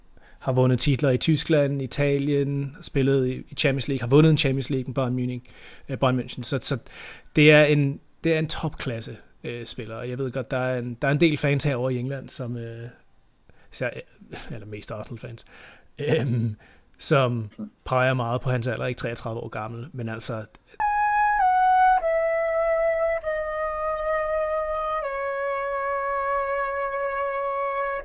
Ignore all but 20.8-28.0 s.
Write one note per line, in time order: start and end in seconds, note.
20.80 21.39 G#5
21.39 21.99 F#5
22.01 23.21 E5
23.22 25.02 D#5
25.02 28.02 C#5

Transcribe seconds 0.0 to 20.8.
har vundet titler i Tyskland, Italien, spillet i Champions League, har vundet en Champions League med Bayern Munich, øh, Bayern München. Så, så det er en, det er en topklasse øh, spiller, og jeg ved godt, der er en, der er en del fans herovre i England, som, øh, især, eller mest Arsenal-fans, øh, som peger meget på hans alder, ikke 33 år gammel, men altså,